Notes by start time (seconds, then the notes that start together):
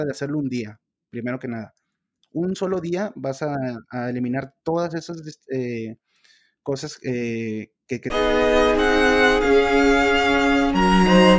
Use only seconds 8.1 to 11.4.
8.10 B3 D#4 G#4 D#5
8.75 C4 F#5
9.40 C#4 F5
10.72 F#3 A#4 A#5
11.05 D#4 C5